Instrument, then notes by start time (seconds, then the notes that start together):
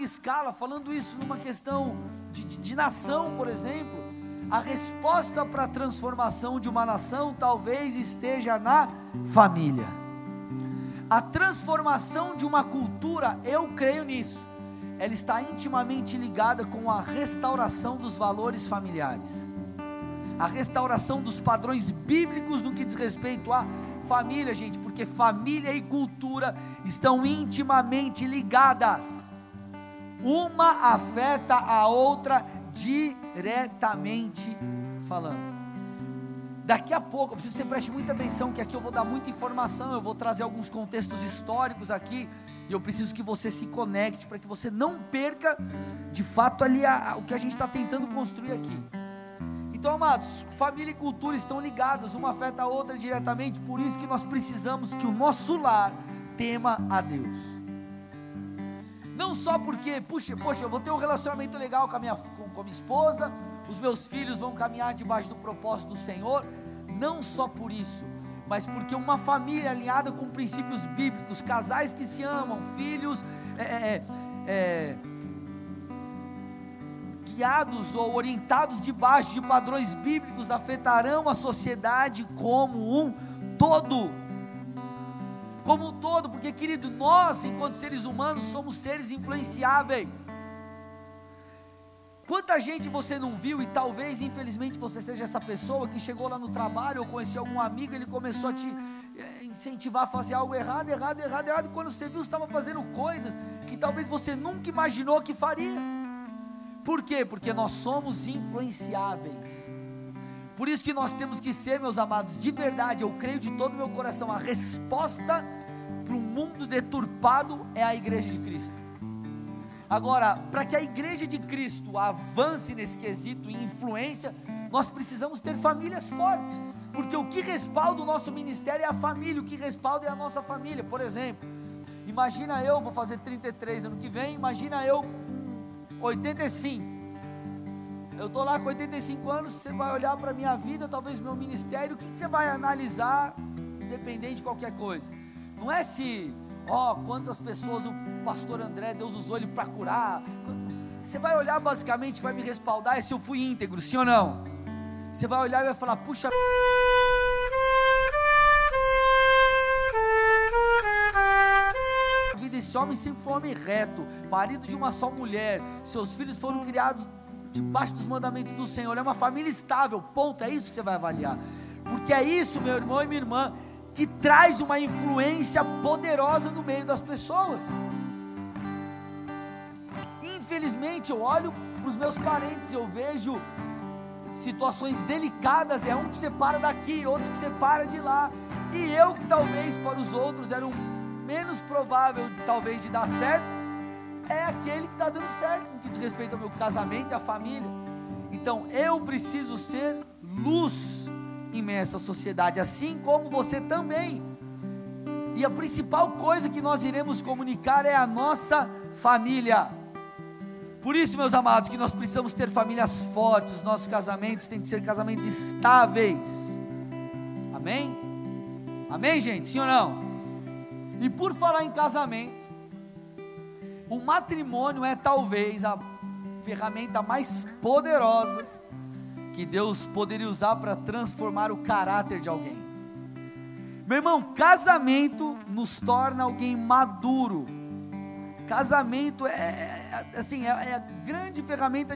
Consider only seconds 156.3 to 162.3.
oboe
156.30 B4
157.51 C5
158.11 D5
158.71 C5
159.93 A4
160.51 A#4
160.82 G#4
161.13 G4
161.74 C5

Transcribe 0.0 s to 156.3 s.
escala, falando isso numa questão de, de, de nação, por exemplo, a resposta para a transformação de uma nação talvez esteja na família. A transformação de uma cultura, eu creio nisso, ela está intimamente ligada com a restauração dos valores familiares, a restauração dos padrões bíblicos no que diz respeito à família, gente, porque família e cultura estão intimamente ligadas, uma afeta a outra diretamente falando. Daqui a pouco, eu preciso que você preste muita atenção, que aqui eu vou dar muita informação, eu vou trazer alguns contextos históricos aqui, e eu preciso que você se conecte, para que você não perca, de fato, ali a, a, o que a gente está tentando construir aqui. Então, amados, família e cultura estão ligadas, uma afeta a outra diretamente, por isso que nós precisamos que o nosso lar tema a Deus. Não só porque, puxa, poxa, eu vou ter um relacionamento legal com a minha, com, com a minha esposa, os meus filhos vão caminhar debaixo do propósito do Senhor, não só por isso, mas porque uma família alinhada com princípios bíblicos, casais que se amam, filhos é, é, é, guiados ou orientados debaixo de padrões bíblicos afetarão a sociedade como um todo como um todo, porque querido, nós, enquanto seres humanos, somos seres influenciáveis. Quanta gente você não viu e talvez, infelizmente, você seja essa pessoa que chegou lá no trabalho ou conheceu algum amigo, ele começou a te é, incentivar a fazer algo errado, errado, errado, errado, e quando você viu, estava fazendo coisas que talvez você nunca imaginou que faria. Por quê? Porque nós somos influenciáveis. Por isso que nós temos que ser, meus amados, de verdade, eu creio de todo o meu coração, a resposta para um mundo deturpado é a igreja de Cristo. Agora, para que a igreja de Cristo avance nesse quesito e influência, nós precisamos ter famílias fortes, porque o que respalda o nosso ministério é a família, o que respalda é a nossa família. Por exemplo, imagina eu, vou fazer 33 ano que vem, imagina eu 85 eu estou lá com 85 anos, você vai olhar para a minha vida, talvez meu ministério, o que, que você vai analisar, independente de qualquer coisa? Não é se, ó, quantas pessoas o pastor André, Deus usou ele para curar. Você vai olhar basicamente, vai me respaldar, é se eu fui íntegro, sim ou não? Você vai olhar e vai falar: puxa